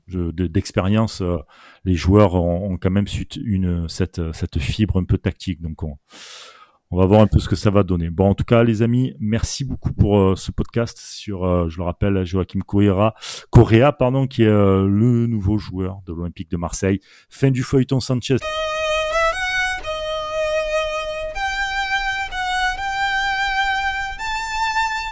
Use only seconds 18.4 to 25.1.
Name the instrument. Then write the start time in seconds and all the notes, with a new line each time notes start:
violin
18.41 D#5
19.12 E5
19.32 F#5
19.83 D#5
21.34 G5
22.31 F#5
22.77 G5
24.18 A5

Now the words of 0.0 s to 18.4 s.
D'expérience, les joueurs ont, ont, quand même une cette cette fibre un peu tactique. Donc on, on va voir un peu ce que ça va donner. Bon, en tout cas, les amis, merci beaucoup pour euh, ce podcast sur, euh, je le rappelle, Joachim Correa, Correa pardon, qui est euh, le nouveau joueur de l'Olympique de Marseille. Fin du feuilleton Sanchez,